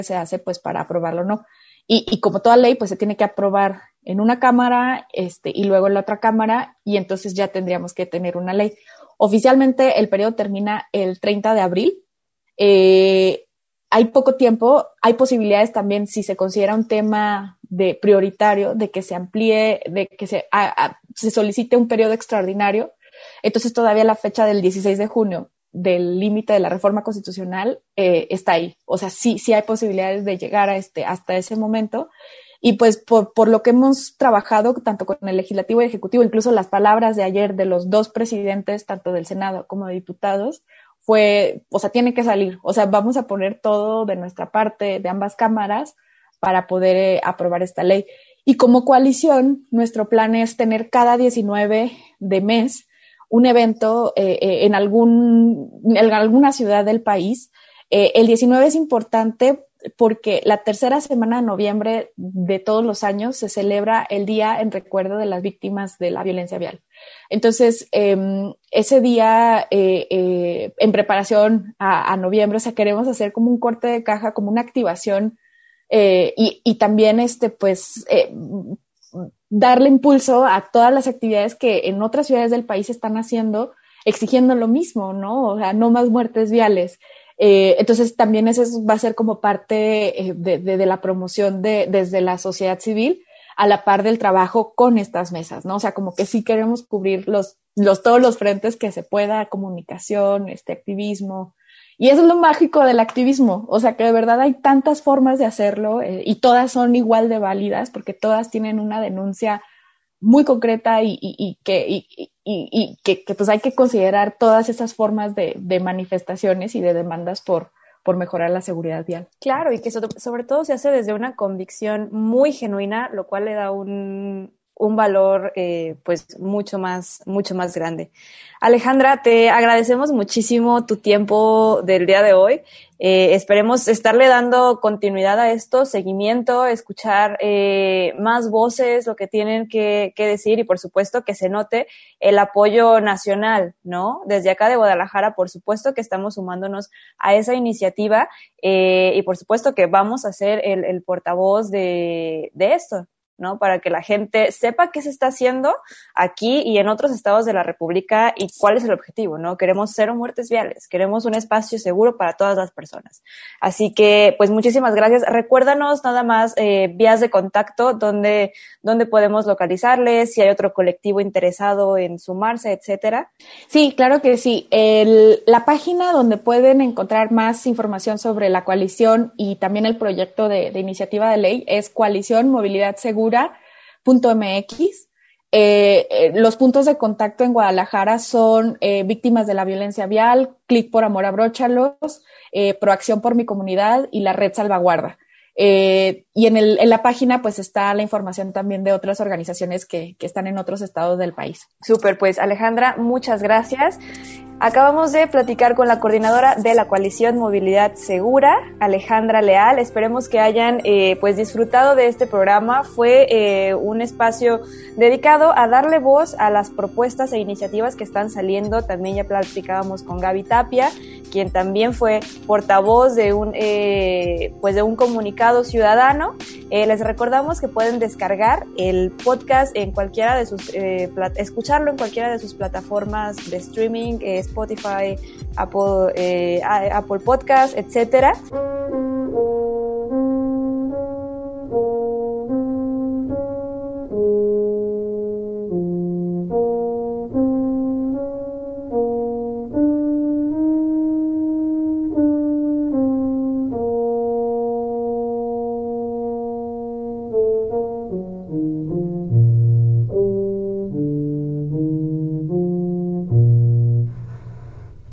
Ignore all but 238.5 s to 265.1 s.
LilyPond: \new Staff \with { instrumentName = "tuba" } { \time 4/4 \tempo 4 = 75 cis'8 c'8 ais4 c'4 cis'4 | ais4 c'4 cis'4 gis4~ | gis4 f4 ais4 c'4 | cis'4 ais4 d'4 dis'4~ |
dis'4 d'4 c'4 ais4~ | ais2.~ ais8 a8 | ais8 fis8 dis8 f8 ais,4 g4 | d4 dis4 f4 ais,4 | }